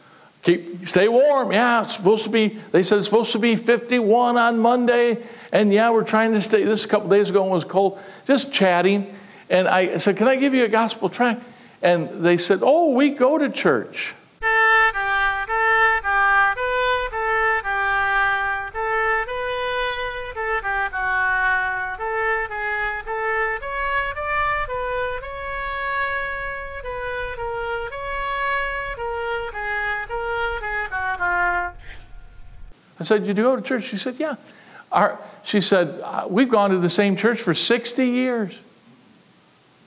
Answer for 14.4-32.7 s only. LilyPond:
\new Staff \with { instrumentName = "oboe" } { \time 4/4 \tempo 4 = 111 a'4 g'4 a'4 g'4 | b'4 a'4 g'2 | a'4 b'2 a'8 g'8 | fis'2 a'4 gis'4 |
a'4 cis''4 d''4 b'4 | cis''2. b'4 | ais'4 cis''2 ais'4 | gis'4 ais'4 gis'8 fis'8 f'4 | }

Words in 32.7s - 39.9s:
I said, You do go to church? She said, Yeah. Our, she said, uh, We've gone to the same church for 60 years.